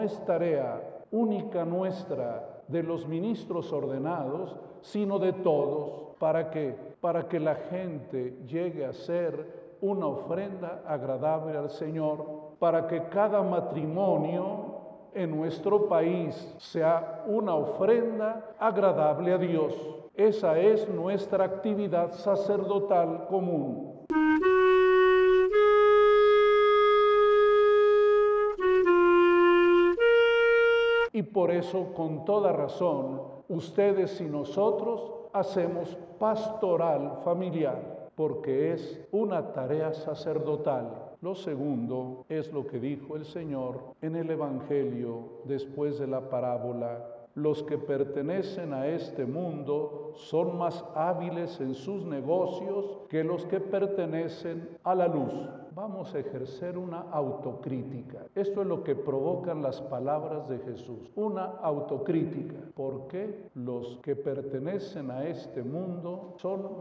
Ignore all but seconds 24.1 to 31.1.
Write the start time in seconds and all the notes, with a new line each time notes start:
24.10 D#4
24.39 F#4
25.49 G#4
28.58 F#4
28.83 F4
29.96 A#4